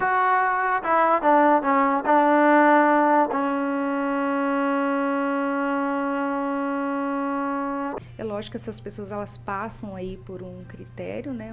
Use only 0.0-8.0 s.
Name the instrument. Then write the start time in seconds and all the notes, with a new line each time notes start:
trombone
0.00 F#4
0.83 E4
1.22 D4
1.62 C#4
2.05 D4
3.31 C#4